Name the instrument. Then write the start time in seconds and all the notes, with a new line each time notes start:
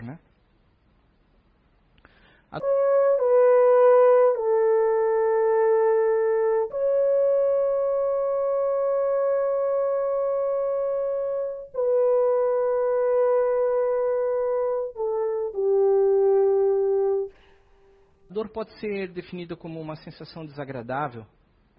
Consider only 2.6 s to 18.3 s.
horn
2.60 C#5
3.19 B4
4.35 A4
6.70 C#5
11.74 B4
14.95 A4
15.53 G4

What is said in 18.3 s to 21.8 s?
dor pode ser definida como uma sensação desagradável